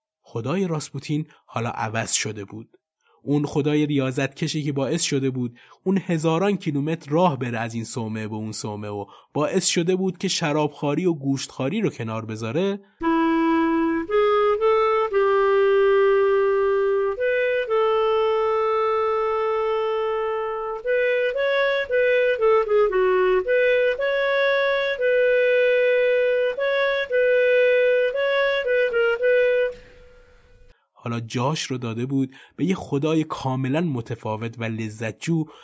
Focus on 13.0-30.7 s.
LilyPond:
\new Staff \with { instrumentName = "clarinet" } { \time 4/4 \tempo 4 = 115 e'2 gis'4 a'4 | g'1 | b'4 a'2.~ | a'2. b'4 |
cis''4 b'4 a'8 gis'8 fis'4 | b'4 cis''2 b'4~ | b'2 cis''4 b'4~ | b'4 cis''4 b'8 ais'8 b'4 | }